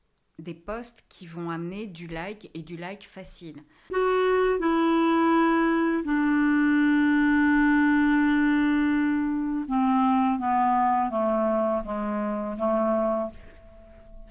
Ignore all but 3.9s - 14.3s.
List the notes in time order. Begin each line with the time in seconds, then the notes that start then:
3.90 F#4
4.59 E4
6.04 D4
9.67 C4
10.39 B3
11.10 A3
11.84 G#3
12.57 A3